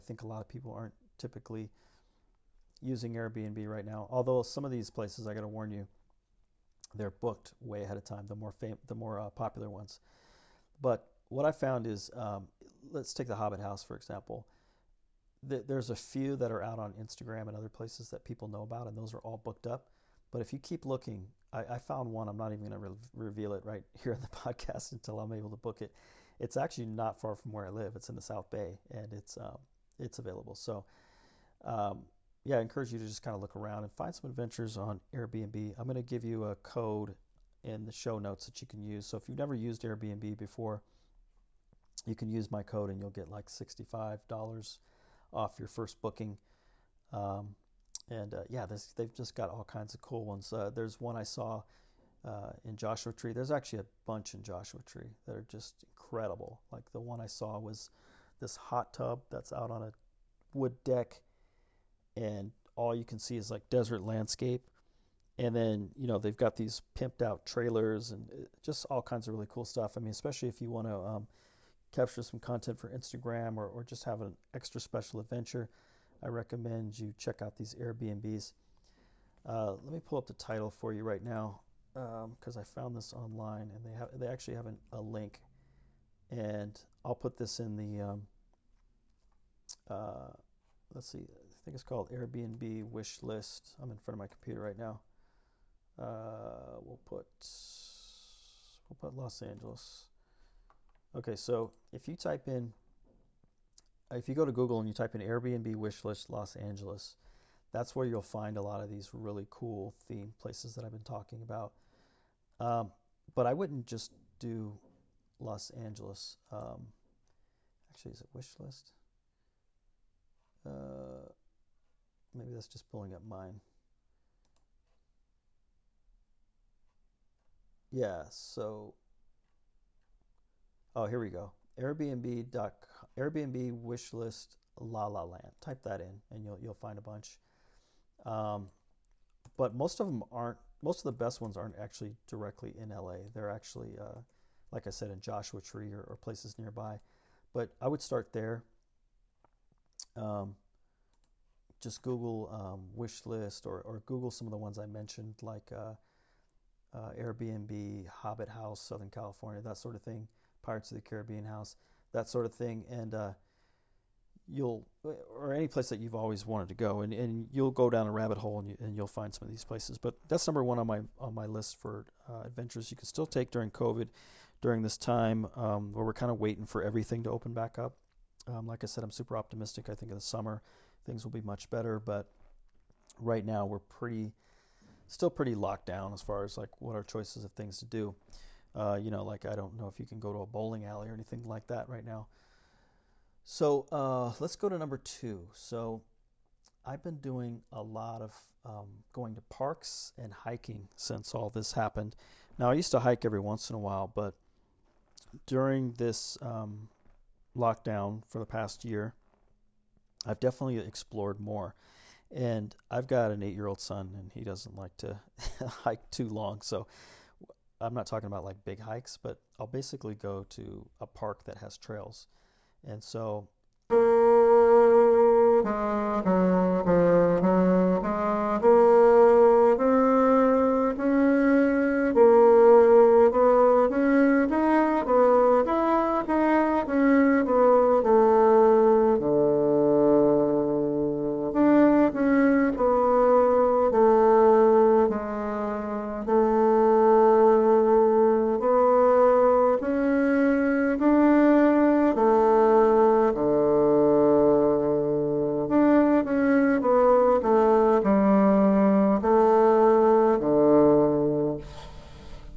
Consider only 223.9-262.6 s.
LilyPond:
\new Staff \with { instrumentName = "bassoon" } { \time 4/4 \tempo 4 = 51 ais4. gis8 fis8 f8 fis8 gis8 | ais4 c'4 cis'4 ais4 | b8 cis'8 dis'8 b8 e'8 dis'8 cis'8 b8 | a4 d2 d'8 cis'8 |
b4 a4 gis4 a4~ | a4 b4 cis'4 d'4 | a4 d2 d'8 cis'8 | b8 a8 g4 a4 d4 | }